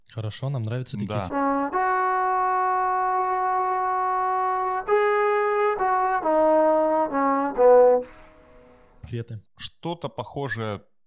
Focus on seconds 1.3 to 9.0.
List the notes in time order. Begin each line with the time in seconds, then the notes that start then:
1.30 C#4
1.72 F#4
4.87 G#4
5.79 F#4
6.22 D#4
7.10 C#4
7.56 B3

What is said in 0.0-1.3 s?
Хорошо, нам нравятся такие да.